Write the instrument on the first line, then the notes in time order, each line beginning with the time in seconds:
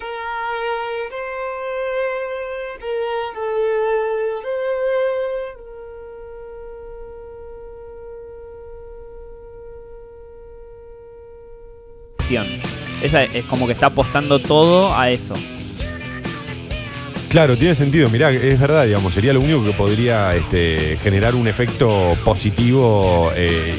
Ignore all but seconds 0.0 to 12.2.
violin
0.00 A#4
1.10 C5
2.80 A#4
3.34 A4
4.43 C5
5.55 A#4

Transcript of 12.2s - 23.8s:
gestión. Esa es como que está apostando todo a eso. Claro, tiene sentido. Mirá, es verdad, digamos, sería lo único que podría este, generar un efecto positivo eh,